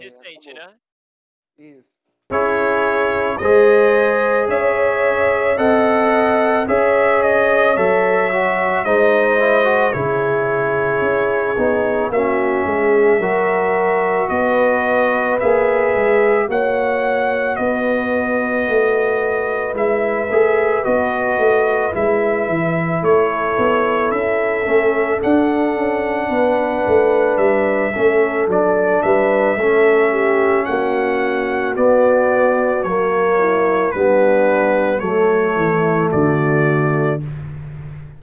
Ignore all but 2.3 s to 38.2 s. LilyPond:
<<
  \new Staff \with { instrumentName = "trumpet" } { \time 4/4 \tempo 4 = 55 cis''4 dis''4 e''4 fis''4 | e''8 dis''8 e''4 dis''4 cis''4~ | cis''4 e''2 dis''4 | e''4 fis''4 dis''2 |
e''4 dis''4 e''4 cis''4 | e''4 fis''2 e''4 | d''8 e''4. fis''4 d''4 | cis''4 b'4 cis''4 d''4 | }
  \new Staff \with { instrumentName = "horn" } { \time 4/4 gis'4 c''4 cis''4 dis''4 | cis''2 c''4 gis'4~ | gis'4 fis'8 gis'8 ais'4 b'4~ | b'4 cis''4 b'2~ |
b'2. a'4~ | a'2 b'4. a'8~ | a'8 b'8 a'8 g'8 fis'2~ | fis'8 e'8 d'4 a'8 e'8 fis'4 | }
  \new Staff \with { instrumentName = "trombone" } { \time 4/4 e'4 gis'2 a'4 | gis'4 a'8 fis'8 dis'8 e'16 fis'16 e'4~ | e'8 dis'8 cis'4 fis'2 | gis'4 fis'2. |
e'8 gis'8 fis'4 e'2~ | e'8 cis'8 d'2~ d'8 cis'8 | d'4 cis'2 b4 | ais4 b4 a2 | }
  \new Staff \with { instrumentName = "tuba" } { \time 4/4 cis'4 gis4 cis'4 c'4 | cis'4 fis4 gis4 cis4 | cis'8 b8 ais8 gis8 fis4 b4 | ais8 gis8 ais4 b4 a4 |
gis8 a8 b8 a8 gis8 e8 a8 b8 | cis'8 a8 d'8 cis'8 b8 a8 g8 a8 | fis8 g8 a4 ais4 b4 | fis4 g4 fis8 e8 d4 | }
>>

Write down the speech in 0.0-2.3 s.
já recente, acabou. né? Isso.